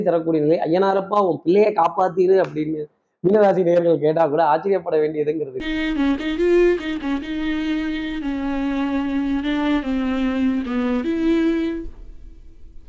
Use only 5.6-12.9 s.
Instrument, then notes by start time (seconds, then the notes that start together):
viola
5.60 D#4
5.96 C#4
6.19 D#4
6.37 F4
6.79 D#4
7.01 C#4
7.21 D#4
8.21 C#4
9.43 D4
9.82 C4
10.65 B3
11.04 E4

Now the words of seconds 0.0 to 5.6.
தரக்கூடிய நிலை. ஐயனாரப்பா உன் பிள்ளையை காப்பாத்திரு அப்படின்னு மீனராசி நேர்கள் கேட்டா கூட ஆச்சரியப்பட வேண்டியதுங்கிறது